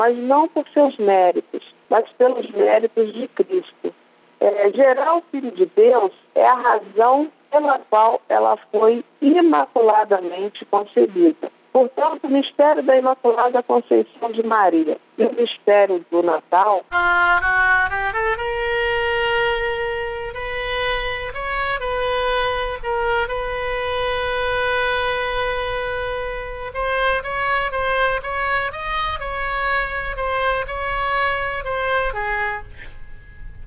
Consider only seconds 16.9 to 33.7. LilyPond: \new Staff \with { instrumentName = "oboe" } { \time 4/4 \tempo 4 = 122 f'4 fis'4 g'8 a'8 ais'4~ | ais'2. b'4~ | b'4 cis''4 b'2 | ais'4 b'2.~ |
b'1 | c''4 cis''4 c''4 cis''4 | dis''4 cis''2 c''4 | cis''2 c''4 gis'4 | }